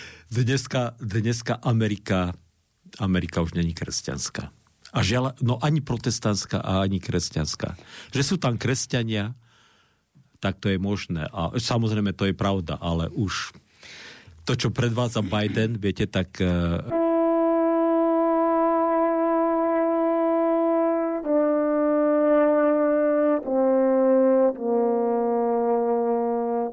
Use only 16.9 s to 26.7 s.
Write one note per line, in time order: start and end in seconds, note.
16.90 21.23 E4
21.23 23.42 D4
23.45 24.54 C4
24.55 26.72 A#3